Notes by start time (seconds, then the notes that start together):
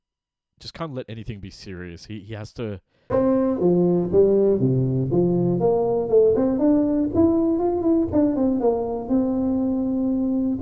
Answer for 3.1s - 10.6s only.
3.10 C4
3.60 F3
4.12 G3
4.60 C3
5.11 F3
5.60 A#3
6.09 A3
6.35 C4
6.58 D4
7.14 E4
7.59 F4
7.82 E4
8.12 D4
8.35 C4
8.60 A#3
9.08 C4